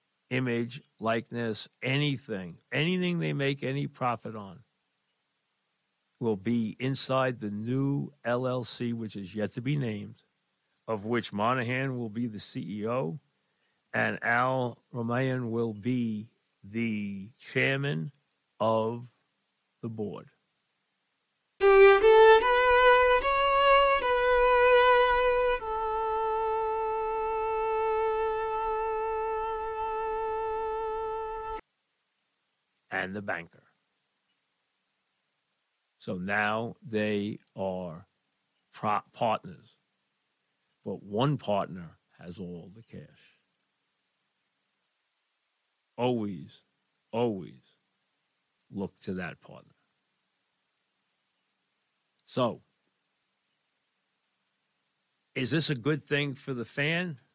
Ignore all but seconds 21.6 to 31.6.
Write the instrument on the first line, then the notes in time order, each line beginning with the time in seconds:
violin
21.60 G4
22.01 A4
22.41 B4
23.22 C#5
24.01 B4
25.59 A4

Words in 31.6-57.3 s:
and the banker. So now they are pro- partners, but one partner has all the cash. Always, always look to that partner. So, is this a good thing for the fan?